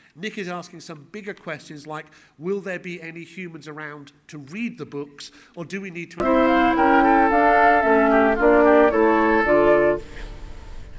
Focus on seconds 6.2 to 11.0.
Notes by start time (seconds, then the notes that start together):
6.20 C4 E4 C5 E5
6.47 F5
6.76 C#4 A#4 G5
7.03 A4
7.30 D4 F5
7.80 A3 C#4 E5
8.10 G4
8.36 A#3 D4 F4 D5
8.65 G4
8.90 A3 E4 A4 C#5
9.44 D3 F4 D5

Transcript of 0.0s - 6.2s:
Nick is asking some bigger questions like will there be any humans around to read the books, or do we need to